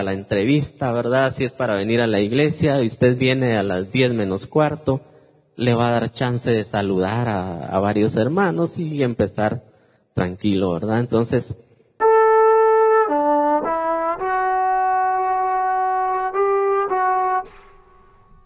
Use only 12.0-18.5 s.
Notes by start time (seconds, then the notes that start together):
12.00 A4
13.08 D4
13.64 E4
14.19 F#4
16.33 G4
16.89 F#4